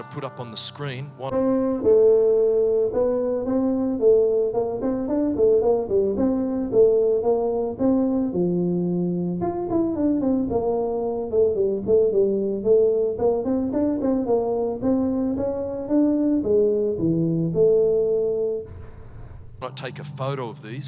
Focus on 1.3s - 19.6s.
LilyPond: \new Staff \with { instrumentName = "tuba" } { \time 4/4 \tempo 4 = 111 c'4 a2 b4 | c'4 a4 ais8 c'8 d'8 a8 | ais8 g8 c'4 a4 ais4 | c'4 f2 f'8 e'8 |
d'8 c'8 ais4. a8 g8 a8 | g4 a4 ais8 c'8 d'8 c'8 | ais4 c'4 cis'4 d'4 | gis4 e4 a2 | }